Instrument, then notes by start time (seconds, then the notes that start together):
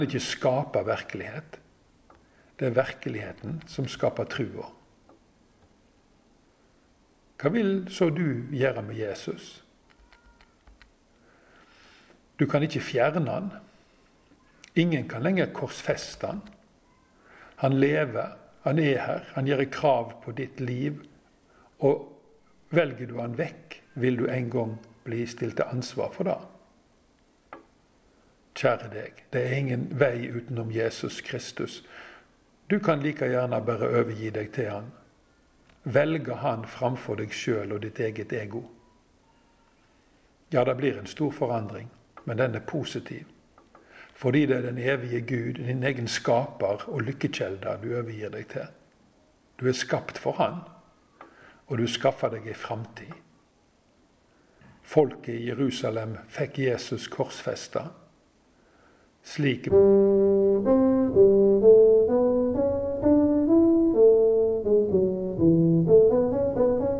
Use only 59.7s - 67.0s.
tuba
59.70 G3
60.65 C4
61.14 G3
61.61 A3
62.08 B3
62.54 C#4
63.02 D4
63.47 E4
63.93 A3
64.64 G#3
64.90 F#3
65.38 E3
65.87 A3
66.10 B3
66.31 C#4
66.56 B3
66.79 C#4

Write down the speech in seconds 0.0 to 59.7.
ikke skape virkelighet. Det er virkeligheten som skaper trua. Hva vil så du gjøre med Jesus? Du kan ikke fjerne han. Ingen kan lenger korsfeste han. Han lever, han er her, han gjør krav på ditt liv. Og velger du han vekk, vil du en gang bli stilt til ansvar for det. Kjære deg, det er ingen vei utenom Jesus Kristus. Du kan like gjerne bare overgi deg til han. Velge han framfor deg sjøl og ditt eget ego. Ja, det blir en stor forandring, men den er positiv. Fordi det er den evige Gud, din egen skaper og lykkekjelder du overgir deg til. Du er skapt for Han, og du skaffer deg ei framtid. Folket i Jerusalem fikk Jesus korsfesta. Slik